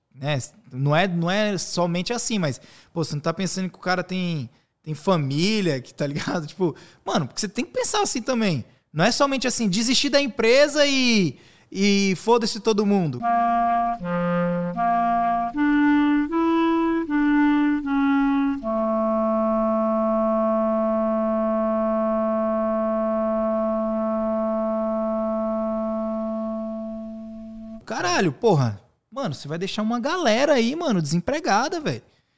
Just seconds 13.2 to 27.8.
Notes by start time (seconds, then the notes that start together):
13.20 A#3
13.99 F3
14.74 A#3
15.54 D4
16.28 E4
17.06 D4
17.82 C#4
18.59 A3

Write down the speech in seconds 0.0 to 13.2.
né? Não é, não é somente assim, mas pô, você não tá pensando que o cara tem tem família, que tá ligado? Tipo, mano, porque você tem que pensar assim também. Não é somente assim, desistir da empresa e e foda-se todo mundo.